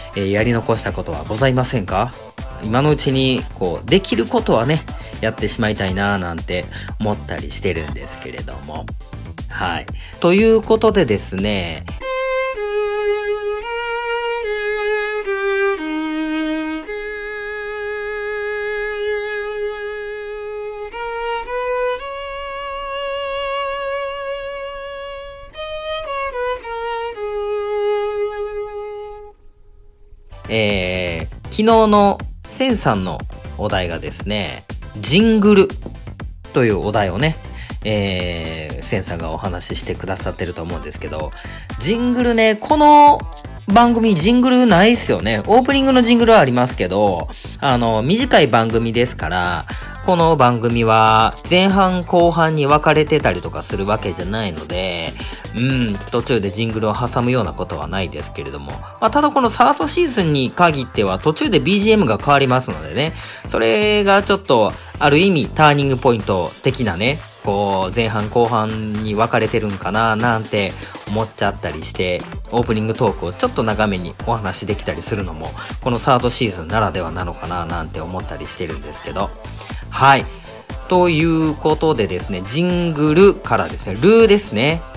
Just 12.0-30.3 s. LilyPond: \new Staff \with { instrumentName = "violin" } { \time 4/4 \tempo 4 = 111 c''4 gis'2 ais'4~ | ais'8 gis'4. g'4 dis'4~ | dis'4 gis'2.~ | gis'1~ |
gis'8 ais'4 b'4 cis''4.~ | cis''1~ | cis''4 dis''4 cis''8 b'8 ais'4 | gis'1 | }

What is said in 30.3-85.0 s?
えー、昨日のセンさんのお題がですね、ジングルというお題をね、えー、センさんがお話ししてくださってると思うんですけど、ジングルね、この番組ジングルないっすよね。オープニングのジングルはありますけど、あの、短い番組ですから、この番組は前半後半に分かれてたりとかするわけじゃないので、うん、途中でジングルを挟むようなことはないですけれども、まあ、ただこのサードシーズンに限っては途中で BGM が変わりますのでね、それがちょっとある意味ターニングポイント的なね、こう前半後半に分かれてるんかななんて思っちゃったりして、オープニングトークをちょっと長めにお話できたりするのも、このサードシーズンならではなのかななんて思ったりしてるんですけど、はい。ということでですね、ジングルからですね、ルーですね。